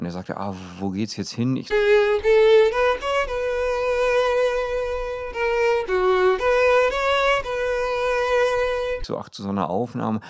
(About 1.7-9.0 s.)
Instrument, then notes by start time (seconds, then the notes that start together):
violin
1.70 G#4
2.23 A4
2.71 B4
3.01 C#5
3.27 B4
5.32 A#4
5.88 F#4
6.39 B4
6.90 C#5
7.44 B4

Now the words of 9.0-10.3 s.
so, ach, zu so einer Aufnahme.